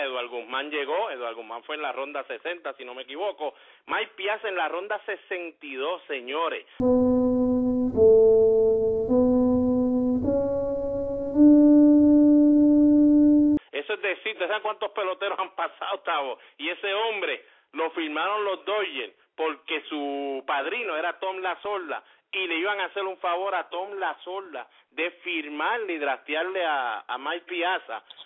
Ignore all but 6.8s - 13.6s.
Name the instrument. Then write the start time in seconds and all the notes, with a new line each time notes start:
tuba
6.80 B3
7.95 A3
9.08 B3
10.23 C#4
11.33 D4